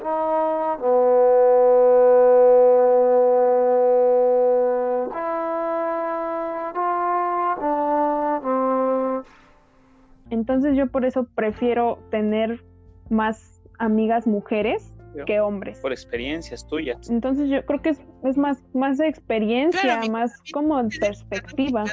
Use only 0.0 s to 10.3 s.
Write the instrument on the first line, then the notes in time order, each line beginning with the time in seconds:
trombone
0.00 D#4
0.78 B3
5.13 E4
6.74 F4
7.60 D4
8.41 C4